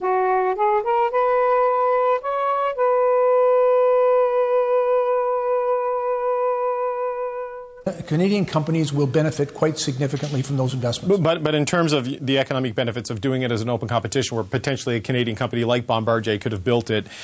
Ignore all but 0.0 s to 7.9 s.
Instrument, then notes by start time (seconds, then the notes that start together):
saxophone
0.00 F#4
0.55 G#4
0.83 A#4
1.10 B4
2.21 C#5
2.75 B4